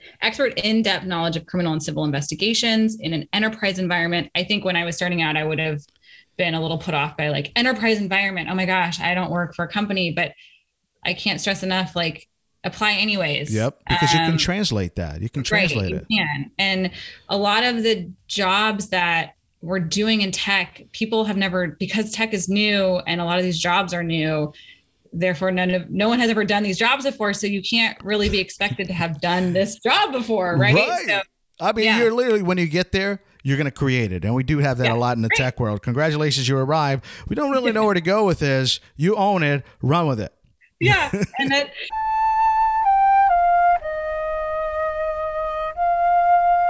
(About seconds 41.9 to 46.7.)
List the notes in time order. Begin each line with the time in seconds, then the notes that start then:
41.90 A5
42.84 G5
43.29 F5
43.80 D#5
45.74 F5